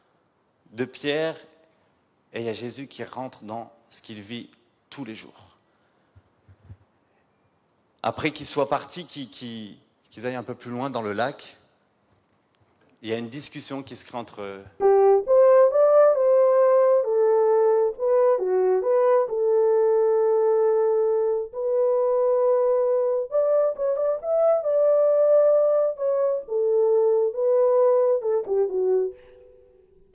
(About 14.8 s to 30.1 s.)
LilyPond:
\new Staff \with { instrumentName = "horn" } { \time 4/4 \tempo 4 = 134 g'4 c''4 d''4 c''4~ | c''4 a'2 b'4 | fis'4 b'4 a'2~ | a'2. b'4~ |
b'2. d''4 | cis''8 d''8 e''4 d''2~ | d''4 cis''4 a'2 | b'2 a'8 g'8 fis'4 | }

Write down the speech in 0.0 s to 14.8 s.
de Pierre et il y a Jésus qui rentre dans ce qu'il vit tous les jours. Après qu'il soit parti, qu'ils aillent un peu plus loin dans le lac, il y a une discussion qui se crée entre